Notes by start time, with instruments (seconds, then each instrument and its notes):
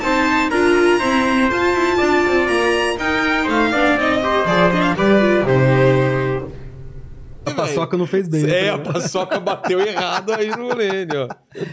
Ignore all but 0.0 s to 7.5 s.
0.00 double bass C4, viola D#4, trumpet C5, violin A5
0.50 double bass D4, viola F4, trumpet A#4, violin A#5
0.99 viola C4, double bass E4, trumpet C5
1.49 viola F4, double bass F4, violin A5
1.74 double bass E4
1.97 double bass D4, trumpet D5
2.26 double bass C4
2.47 double bass A#3, violin A#5
2.96 double bass D#4, viola D#4, trumpet A#4, violin G5
3.43 double bass A3, trumpet C5, violin F5
3.71 double bass B3, viola D4, trumpet D5
3.95 double bass C4, viola D#4, violin D#5
4.21 viola G4, trumpet C5
4.45 double bass F3, viola G#4, violin D5
4.71 viola D4, violin D#5
4.81 violin F5
4.96 double bass G3, viola G4, trumpet B4, violin D5
5.20 viola F4
5.42 double bass C3, viola D#4, trumpet G4, violin C5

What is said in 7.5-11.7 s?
a velho. paçoca não fez bem. né? É, a paçoca bateu errado aí no Helene, ó.